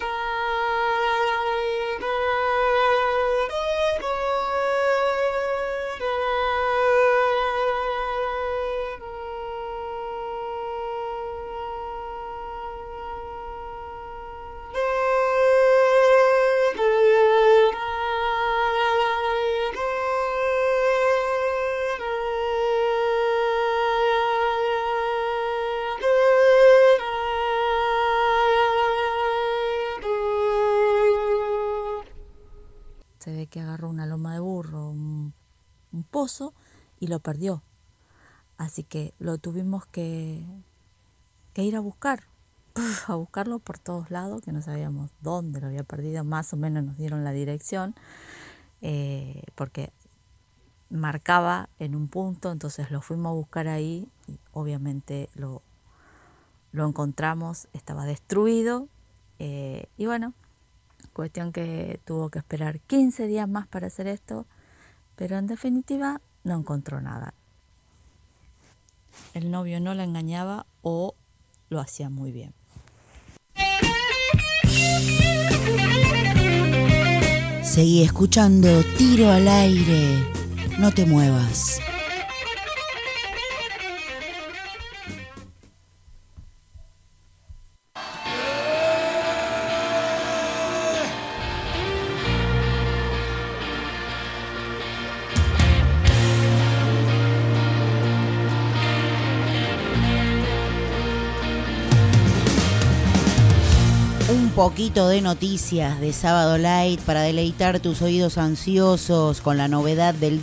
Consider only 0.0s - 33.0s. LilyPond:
\new Staff \with { instrumentName = "violin" } { \time 4/4 \tempo 4 = 60 ais'2 b'4. dis''8 | cis''2 b'2~ | b'4 ais'2.~ | ais'2~ ais'8. c''4~ c''16~ |
c''8. a'4 ais'2 c''16~ | c''2 ais'2~ | ais'2 c''4 ais'4~ | ais'2 gis'2 | }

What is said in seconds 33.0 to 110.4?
se ve que agarró una loma de burro, un, un pozo y lo perdió. Así que lo tuvimos que, que ir a buscar, a buscarlo por todos lados, que no sabíamos dónde lo había perdido, más o menos nos dieron la dirección, eh, porque marcaba en un punto, entonces lo fuimos a buscar ahí y obviamente lo, lo encontramos, estaba destruido eh, y bueno, cuestión que tuvo que esperar 15 días más para hacer esto, pero en definitiva no encontró nada. El novio no la engañaba o lo hacía muy bien. Seguí escuchando Tiro al aire. No te muevas. Poquito de noticias de Sábado Light para deleitar tus oídos ansiosos con la novedad del